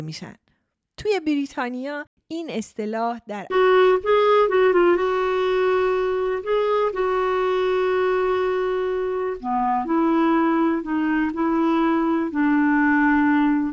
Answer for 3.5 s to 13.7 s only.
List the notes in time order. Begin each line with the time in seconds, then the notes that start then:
3.50 F#4
4.03 G#4
4.48 F#4
4.73 F4
4.96 F#4
6.43 G#4
6.93 F#4
9.39 B3
9.85 E4
10.82 D#4
11.33 E4
12.30 D4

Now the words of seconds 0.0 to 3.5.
میشن. توی بریتانیا این اصطلاح در